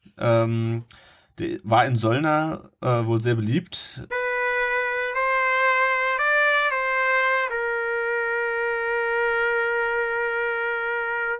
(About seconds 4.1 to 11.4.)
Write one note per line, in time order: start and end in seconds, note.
4.10 5.14 B4
5.14 6.18 C5
6.18 6.70 D5
6.71 7.49 C5
7.50 11.39 A#4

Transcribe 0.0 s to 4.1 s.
Ähm, der war in Solna äh, wohl sehr beliebt.